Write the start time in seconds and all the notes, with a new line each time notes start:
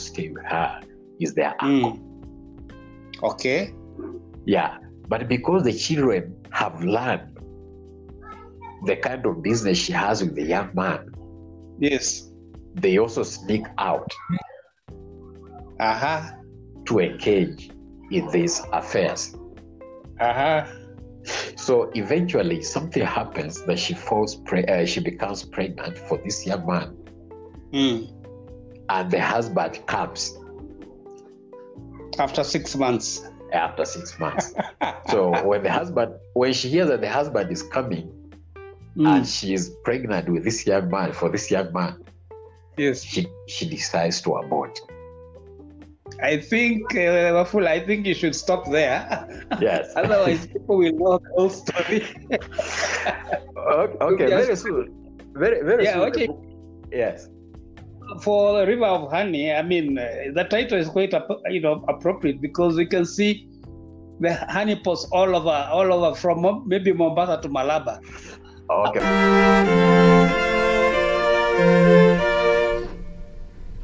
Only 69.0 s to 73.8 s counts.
69.00 G3 G4 A#4 E5
69.64 F3 C4 A4 F5
70.26 A3 F4 C5
70.92 A#3 D5
71.24 A#4
71.55 F3 C5
71.84 A4
72.16 A#3 A#4 D5